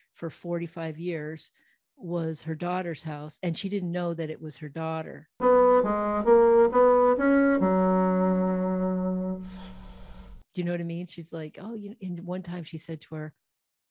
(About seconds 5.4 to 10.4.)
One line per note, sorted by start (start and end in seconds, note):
5.40 5.82 B3
5.82 6.24 G#3
6.24 6.69 A#3
6.71 7.16 B3
7.17 7.60 C#4
7.60 9.39 F#3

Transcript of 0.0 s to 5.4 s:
for 45 years was her daughter's house and she didn't know that it was her daughter.